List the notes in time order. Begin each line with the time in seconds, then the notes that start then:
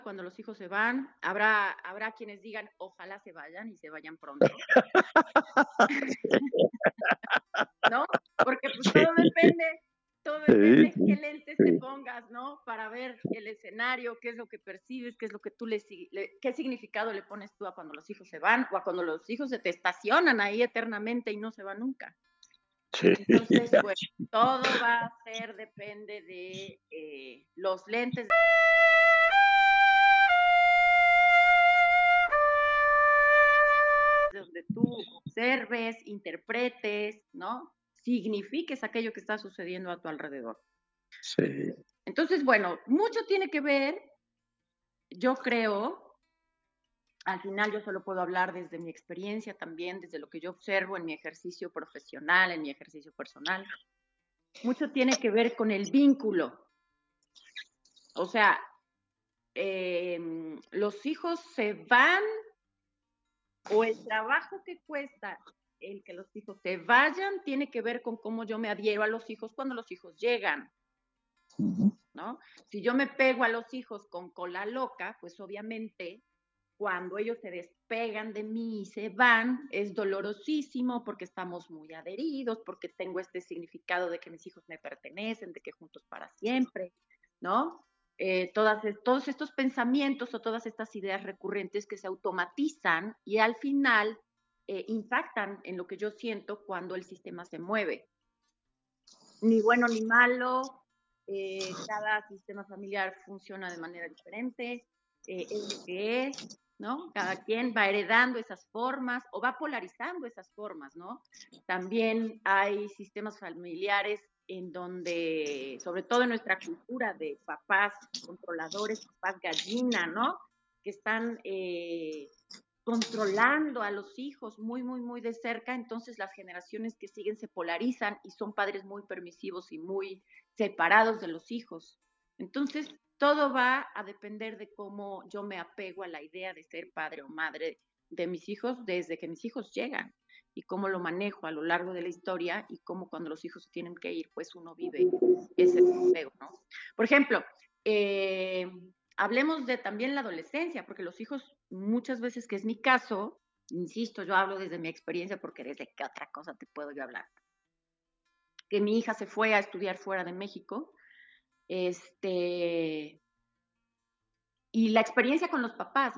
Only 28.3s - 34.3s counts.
28.30 E5
29.30 G5
30.28 F5
32.30 D5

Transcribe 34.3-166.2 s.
de donde tú observes, interpretes, ¿no? Signifiques aquello que está sucediendo a tu alrededor. Sí. Entonces, bueno, mucho tiene que ver, yo creo, al final yo solo puedo hablar desde mi experiencia también, desde lo que yo observo en mi ejercicio profesional, en mi ejercicio personal. Mucho tiene que ver con el vínculo. O sea, Em, los hijos se van o el trabajo que cuesta el que los hijos se vayan tiene que ver con cómo yo me adhiero a los hijos cuando los hijos llegan. ¿No? Si yo me pego a los hijos con cola loca, pues obviamente cuando ellos se despegan de mí y se van, es dolorosísimo porque estamos muy adheridos, porque tengo este significado de que mis hijos me pertenecen, de que juntos para siempre, ¿no? Eh, todas, todos estos pensamientos o todas estas ideas recurrentes que se automatizan y al final eh, impactan en lo que yo siento cuando el sistema se mueve. Ni bueno ni malo, eh, cada sistema familiar funciona de manera diferente, es lo que es, ¿no? Cada quien va heredando esas formas o va polarizando esas formas, ¿no? También hay sistemas familiares en donde, sobre todo en nuestra cultura de papás controladores, papás gallina, ¿no? Que están eh, controlando a los hijos muy, muy, muy de cerca, entonces las generaciones que siguen se polarizan y son padres muy permisivos y muy separados de los hijos. Entonces, todo va a depender de cómo yo me apego a la idea de ser padre o madre de mis hijos desde que mis hijos llegan y cómo lo manejo a lo largo de la historia y cómo cuando los hijos se tienen que ir, pues uno vive ese deseo, ¿no? Por ejemplo, eh, hablemos de también la adolescencia, porque los hijos muchas veces, que es mi caso, insisto, yo hablo desde mi experiencia porque desde qué otra cosa te puedo yo hablar. Que mi hija se fue a estudiar fuera de México, este, y la experiencia con los papás,